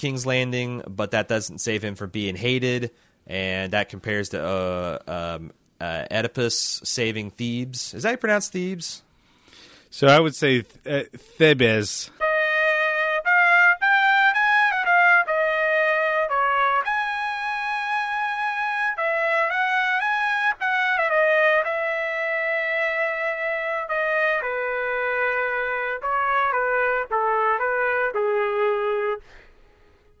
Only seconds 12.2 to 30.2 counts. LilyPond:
\new Staff \with { instrumentName = "trumpet" } { \time 4/4 \tempo 4 = 113 dis''2 f''4 g''4 | gis''8. fis''16 f''8. dis''2 cis''16~ | cis''8. gis''2.~ gis''16~ | gis''8. e''4 fis''4 gis''4 fis''16~ |
fis''8 e''16 dis''4 e''2~ e''16~ | e''2 dis''4 b'4~ | b'2 cis''4 b'4 | a'4 b'4 gis'2 | }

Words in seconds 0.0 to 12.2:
King's Landing, but that doesn't save him from being hated, and that compares to uh, um, uh, Oedipus saving Thebes. Is that how you pronounce Thebes? So I would say uh, Thebes,